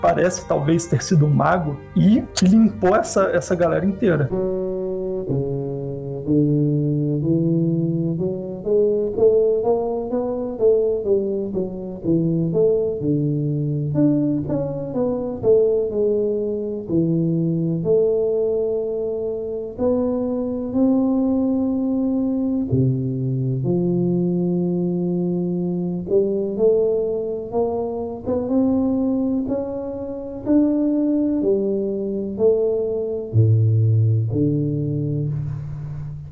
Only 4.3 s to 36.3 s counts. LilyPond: \new Staff \with { instrumentName = "tuba" } { \time 4/4 \tempo 4 = 62 fis4 cis4 d4 e4 | fis8 gis8 a8 ais8 b8 a8 g8 fis8 | e8 a8 d4 d'8 cis'8 b8 a8 | gis4 e4 a2 |
b4 c'2 c4 | f2~ f8 g8 a4 | ais8. b16 c'4 cis'4 d'4 | g4 a4 a,4 d4 | }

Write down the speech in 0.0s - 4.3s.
parece talvez ter sido um mago e que limpou essa, essa galera inteira.